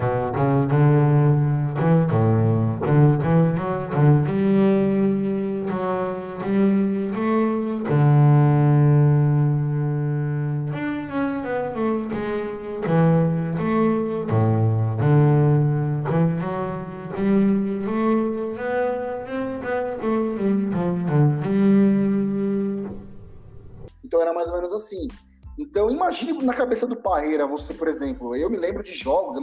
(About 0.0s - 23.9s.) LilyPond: \new Staff \with { instrumentName = "double bass" } { \time 4/4 \tempo 4 = 84 b,8 cis8 d4. e8 a,4 | d8 e8 fis8 d8 g2 | fis4 g4 a4 d4~ | d2. d'8 cis'8 |
b8 a8 gis4 e4 a4 | a,4 d4. e8 fis4 | g4 a4 b4 c'8 b8 | a8 g8 f8 d8 g2 | }